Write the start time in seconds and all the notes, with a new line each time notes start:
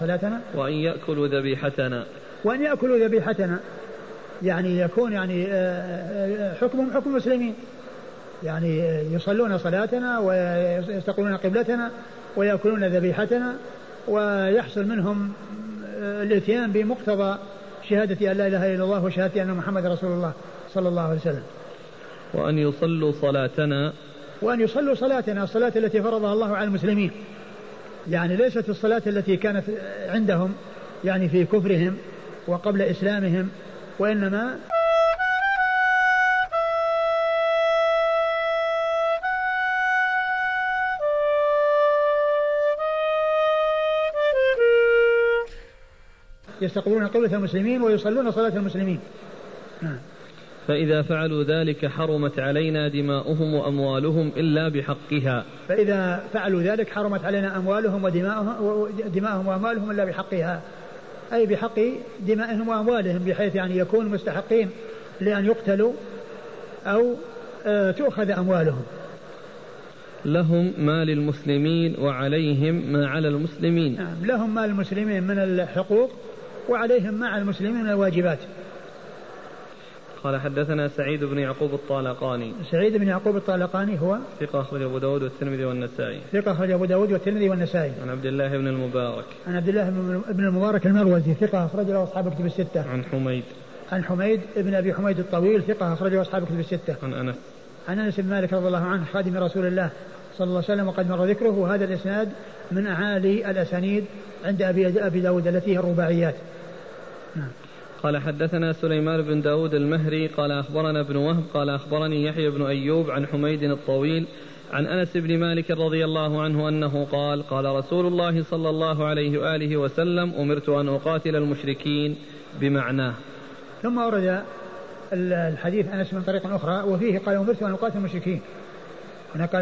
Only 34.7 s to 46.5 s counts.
34.70 E5
35.17 F#5
35.39 G5
35.56 F#5
36.51 E5
39.21 F#5
40.98 D5
42.77 D#5
44.13 D5
44.32 C5
44.56 A#4